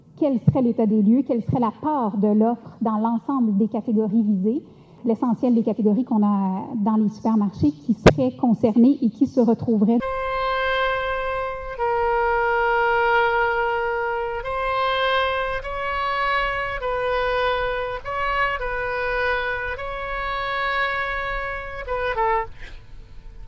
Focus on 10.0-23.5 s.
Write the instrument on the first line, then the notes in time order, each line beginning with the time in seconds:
oboe
10.00 C5
11.77 A#4
14.43 C5
15.62 C#5
16.80 B4
18.04 C#5
18.59 B4
19.77 C#5
21.86 B4
22.15 A4